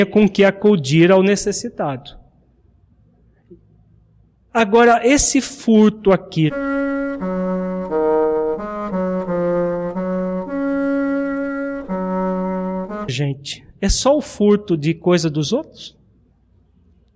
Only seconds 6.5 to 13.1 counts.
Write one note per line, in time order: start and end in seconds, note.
6.50 7.18 C#4
7.20 7.88 F#3
7.88 8.57 D#3
8.57 8.90 G#3
8.90 9.25 F#3
9.26 9.94 F3
9.94 10.45 F#3
10.45 11.83 C#4
11.88 12.88 F#3
12.88 13.05 G#3